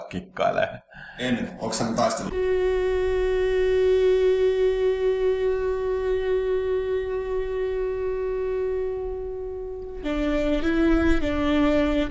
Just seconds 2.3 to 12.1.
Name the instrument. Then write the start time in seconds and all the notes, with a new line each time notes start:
viola
2.31 F#4
10.03 D4
10.62 E4
11.21 D4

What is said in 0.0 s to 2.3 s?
kikkailemaan. en, onko se taistelu?